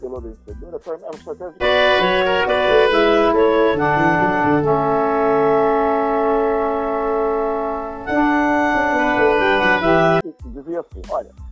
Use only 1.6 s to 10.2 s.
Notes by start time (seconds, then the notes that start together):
1.60 B3 F#4 B4 D5
1.99 F#3 C#5
2.25 A#4
2.46 B3 B4 D5
2.68 A3
2.88 G#3 E4 E5
3.32 A3 A4 C#5
3.73 D3 D4 F#5
3.96 E3
4.19 F#3
4.43 D3
4.61 A3 C#4 E5
8.05 D4 F#5
8.74 C#4
8.92 B3 B4
9.17 A3
9.39 G3 G5
9.57 F#3 F#5
9.80 E3 G4 E5